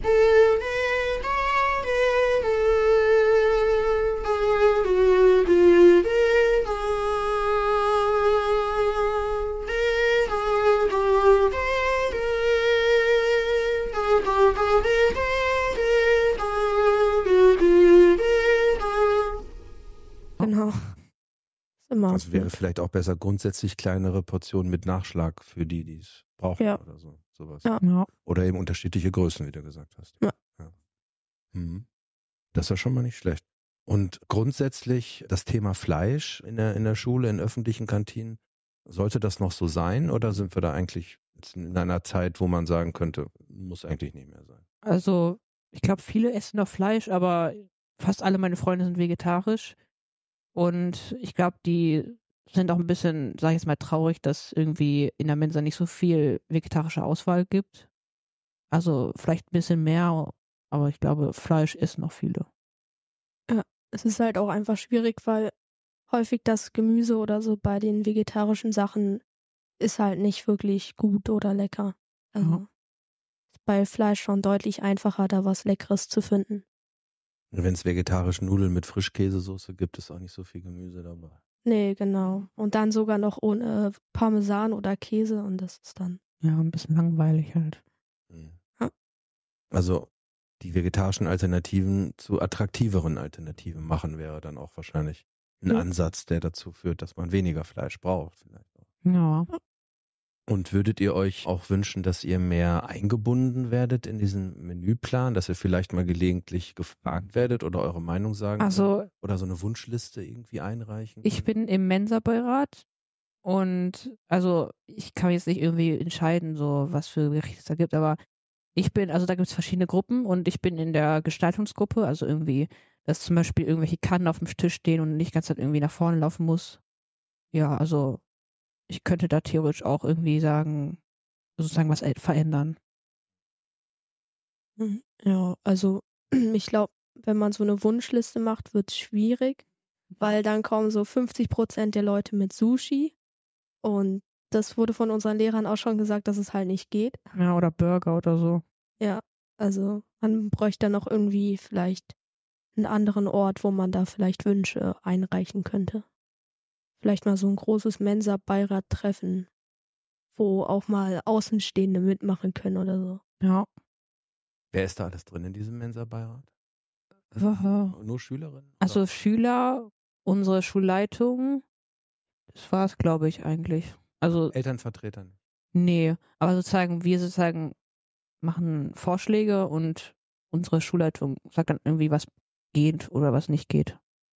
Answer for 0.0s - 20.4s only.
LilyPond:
\new Staff \with { instrumentName = "viola" } { \time 4/4 \tempo 4 = 99 a'4 b'4 cis''4 b'4 | a'2. gis'4 | fis'4 f'4 ais'4 gis'4~ | gis'1 |
ais'4 gis'4 g'4 c''4 | ais'2. gis'8 g'8 | gis'8 ais'8 c''4 ais'4 gis'4~ | gis'8 fis'8 f'4 ais'4 gis'4 | }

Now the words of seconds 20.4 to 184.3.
genau. Ist immer Also wäre vielleicht auch besser grundsätzlich kleinere Portionen mit Nachschlag für die, die es brauchen Ja. oder so. Sowas. Ja. ja. Oder eben unterschiedliche Größen, wie du gesagt hast. Ja. Mhm. Das ist ja schon mal nicht schlecht. Und grundsätzlich das Thema Fleisch in der, in der Schule, in öffentlichen Kantinen, sollte das noch so sein oder sind wir da eigentlich in einer Zeit, wo man sagen könnte, muss eigentlich nicht mehr sein? Also, ich glaube, viele essen noch Fleisch, aber fast alle meine Freunde sind vegetarisch. Und ich glaube, die sind auch ein bisschen, sag ich jetzt mal, traurig, dass irgendwie in der Mensa nicht so viel vegetarische Auswahl gibt. Also vielleicht ein bisschen mehr, aber ich glaube, Fleisch essen noch viele. es ist halt auch einfach schwierig, weil häufig das Gemüse oder so bei den vegetarischen Sachen ist halt nicht wirklich gut oder lecker. Also Ja. ist bei Fleisch schon deutlich einfacher, da was Leckeres zu finden. Wenn es vegetarische Nudeln mit Frischkäsesoße gibt, ist auch nicht so viel Gemüse dabei. Nee, genau. Und dann sogar noch ohne Parmesan oder Käse und das ist dann. Ja, ein bisschen langweilig halt. Mhm. Ja. Also die vegetarischen Alternativen zu attraktiveren Alternativen machen wäre dann auch wahrscheinlich ein Ja. Ansatz, der dazu führt, dass man weniger Fleisch braucht. Vielleicht auch. Ja. Und würdet ihr euch auch wünschen, dass ihr mehr eingebunden werdet in diesen Menüplan, dass ihr vielleicht mal gelegentlich gefragt werdet oder eure Meinung sagen könnt? Also oder so eine Wunschliste irgendwie einreichen? Ich könnt? bin im Mensa-Beirat und also ich kann jetzt nicht irgendwie entscheiden, so was für Gerichte es da gibt, aber ich bin, also da gibt es verschiedene Gruppen und ich bin in der Gestaltungsgruppe, also irgendwie, dass zum Beispiel irgendwelche Kannen auf dem Tisch stehen und nicht ganz irgendwie nach vorne laufen muss. Ja, also ich könnte da theoretisch auch irgendwie sagen, sozusagen was verändern. Mhm. Ja, also ich glaube, wenn man so eine Wunschliste macht, wird's schwierig, weil dann kommen so 50 Prozent der Leute mit Sushi und das wurde von unseren Lehrern auch schon gesagt, dass es halt nicht geht. Ja, oder Burger oder so. Ja, also man bräuchte dann noch irgendwie vielleicht einen anderen Ort, wo man da vielleicht Wünsche einreichen könnte. Vielleicht mal so ein großes Mensa-Beirat-Treffen. wo auch mal Außenstehende mitmachen können oder so. Ja. Wer ist da alles drin in diesem Mensa-Beirat? Nur Schülerinnen? Also Schüler, unsere Schulleitung, das war's, glaube ich, eigentlich. Also, Elternvertreter nicht. nee, aber sozusagen, wir sozusagen machen Vorschläge und unsere Schulleitung sagt dann irgendwie, was geht oder was nicht geht.